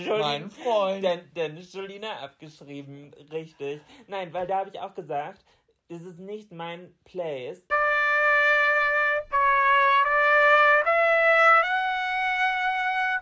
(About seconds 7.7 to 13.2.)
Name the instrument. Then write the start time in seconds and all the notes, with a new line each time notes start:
trumpet
7.70 D5
9.31 C#5
10.04 D5
10.85 E5
11.63 F#5